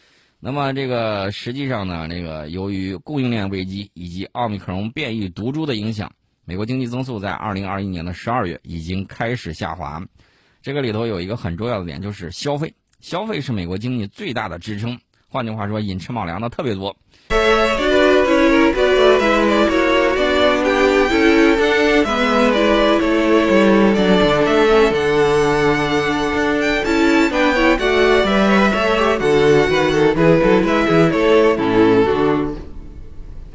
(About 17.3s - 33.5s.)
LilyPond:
<<
  \new Staff \with { instrumentName = "violin" } { \time 4/4 \tempo 4 = 126 e''4 d''4 cis''4 d''4 | e''8 d''8 cis''4 d''4 g''4~ | g''4 fis''4 e''4 d''4 | cis''2 d''4 e''4 |
fis''2.~ fis''8 g''8 | a''4 g''4 fis''4 e''4~ | e''4 fis''2 b'4 | e''4 cis''4 a'2 | }
  \new Staff \with { instrumentName = "violin" } { \time 4/4 cis''4~ cis''16 b'4~ b'16 ais'8 b'4~ | b'4 fis'2 g'4 | a'2 b'2 | a'1~ |
a'1~ | a'4 b'8 cis''8 d''4. cis''16 b'16 | cis''4 a'4 b'8 a'8 gis'8 a'8 | b'8 gis'8 a'4 e'4 fis'4 | }
  \new Staff \with { instrumentName = "viola" } { \time 4/4 a'4 fis'4 e'4 fis'4 | e'2 d'2 | e'4 d'4 b4 e'4~ | e'2 d'4. cis'8 |
d'1 | e'4 d'8 e'8 fis'4 b'4 | a'8 g'8 fis'2 e'4~ | e'2 cis'4 d'4 | }
  \new Staff \with { instrumentName = "cello" } { \time 4/4 a4 d'4 cis'4 b8 a8 | gis4 ais4 b2 | cis'4 d'4 gis2 | a4 g4 fis8 d8 a4 |
d2. d'4 | cis'4 b4 a4 g4 | a4 d4 dis4 e8 fis8 | gis8 e8 a4 a,4 d4 | }
>>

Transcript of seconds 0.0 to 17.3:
那么，这个实际上呢，这个由于供应链危机以及奥密克戎变异毒株的影响，美国经济增速在二零二一年的十二月已经开始下滑。这个里头有一个很重要的点，就是消费。消费是美国经济最大的支撑。换句话说，寅吃卯粮的特别多。